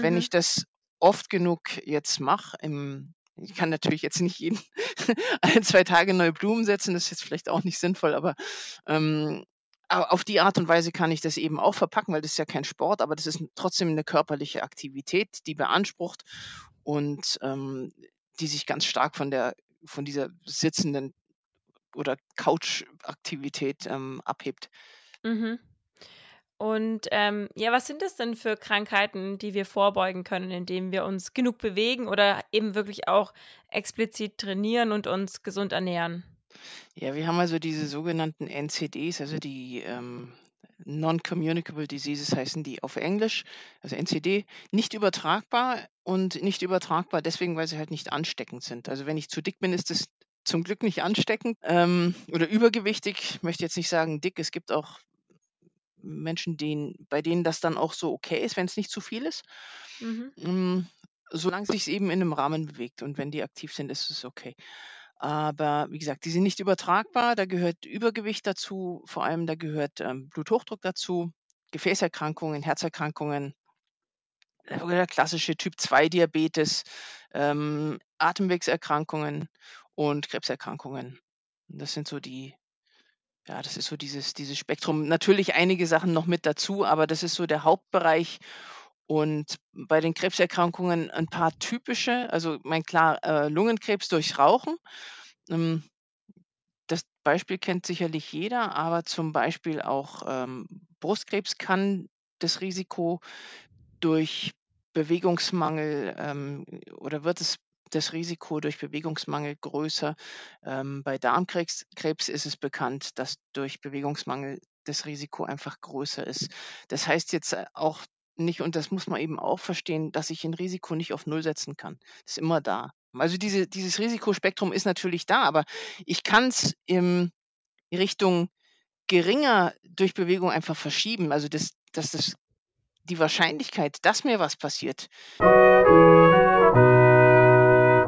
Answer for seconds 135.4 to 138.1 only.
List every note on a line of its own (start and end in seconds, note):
135.40 135.86 F#3
135.40 135.84 F#4
135.40 136.53 B4
135.40 135.85 D#5
135.84 136.30 E3
135.84 136.28 G#4
135.84 136.74 C#5
136.30 136.73 F#3
136.30 136.61 F#4
136.54 136.74 A#4
136.61 136.72 E4
136.73 138.07 B2
136.73 138.07 D#4
136.73 138.07 F#4
136.73 138.07 B4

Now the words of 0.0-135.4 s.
wenn ich das oft genug jetzt mache, im, ich kann natürlich jetzt nicht jeden ein, zwei Tage neue Blumen setzen, das ist jetzt vielleicht auch nicht sinnvoll, aber ähm, auf die Art und Weise kann ich das eben auch verpacken, weil das ist ja kein Sport, aber das ist trotzdem eine körperliche Aktivität, die beansprucht und ähm, die sich ganz stark von der von dieser sitzenden oder Couch-Aktivität ähm, abhebt. Mhm. Und ähm, ja, was sind das denn für Krankheiten, die wir vorbeugen können, indem wir uns genug bewegen oder eben wirklich auch explizit trainieren und uns gesund ernähren? Ja, wir haben also diese sogenannten NCDs, also die ähm, Non-Communicable Diseases heißen die auf Englisch, also NCD, nicht übertragbar und nicht übertragbar deswegen, weil sie halt nicht ansteckend sind. Also wenn ich zu dick bin, ist das zum Glück nicht ansteckend ähm, oder übergewichtig. Ich möchte jetzt nicht sagen dick, es gibt auch Menschen, denen, bei denen das dann auch so okay ist, wenn es nicht zu viel ist. Mhm. Ähm, solange es sich eben in einem Rahmen bewegt und wenn die aktiv sind, ist es okay. Aber wie gesagt, die sind nicht übertragbar. Da gehört Übergewicht dazu, vor allem da gehört ähm, Bluthochdruck dazu, Gefäßerkrankungen, Herzerkrankungen, oder klassische Typ-2-Diabetes, ähm, Atemwegserkrankungen und Krebserkrankungen. Das sind so die, ja, das ist so dieses, dieses Spektrum. Natürlich einige Sachen noch mit dazu, aber das ist so der Hauptbereich. Und bei den Krebserkrankungen ein paar typische, also mein klar, äh, Lungenkrebs durch Rauchen. Ähm, das Beispiel kennt sicherlich jeder, aber zum Beispiel auch ähm, Brustkrebs kann das Risiko durch Bewegungsmangel ähm, oder wird es das Risiko durch Bewegungsmangel größer. Ähm, bei Darmkrebs Krebs ist es bekannt, dass durch Bewegungsmangel das Risiko einfach größer ist. Das heißt jetzt äh, auch nicht, und das muss man eben auch verstehen, dass ich ein Risiko nicht auf Null setzen kann. Ist immer da. Also diese, dieses Risikospektrum ist natürlich da, aber ich kann es in Richtung geringer durch Bewegung einfach verschieben. Also das, dass das, die Wahrscheinlichkeit, dass mir was passiert,